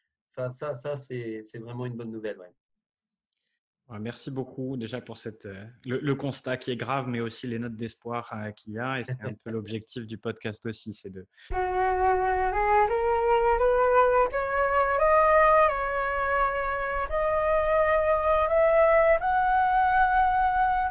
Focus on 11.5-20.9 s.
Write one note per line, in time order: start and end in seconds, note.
11.51 12.52 F#4
12.52 12.87 G#4
12.88 13.58 A#4
13.58 14.28 B4
14.32 14.99 C#5
14.99 15.68 D#5
15.68 17.08 C#5
17.09 18.48 D#5
18.48 19.18 E5
19.20 20.91 F#5